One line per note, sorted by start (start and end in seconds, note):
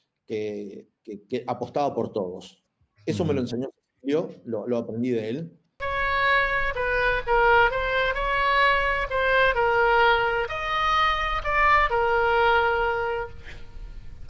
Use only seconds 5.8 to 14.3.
5.80 6.73 C#5
6.75 7.21 B4
7.26 7.70 A#4
7.70 8.14 C5
8.14 9.07 C#5
9.10 9.54 C5
9.54 10.47 A#4
10.48 11.42 D#5
11.44 11.90 D5
11.90 13.29 A#4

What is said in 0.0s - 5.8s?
que, apostaba por todos. Eso me lo enseñó yo, lo, lo aprendí de él,